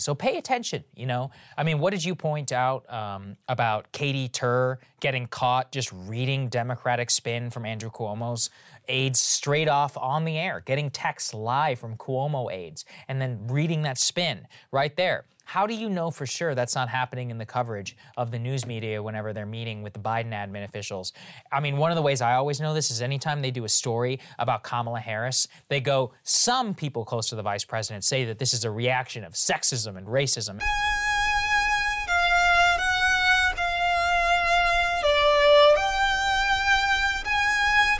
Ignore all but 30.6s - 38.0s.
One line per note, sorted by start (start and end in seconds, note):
30.60 32.07 G#5
32.07 32.78 F5
32.78 33.52 F#5
33.57 35.02 F5
35.02 35.75 D5
35.75 37.24 G5
37.24 37.98 G#5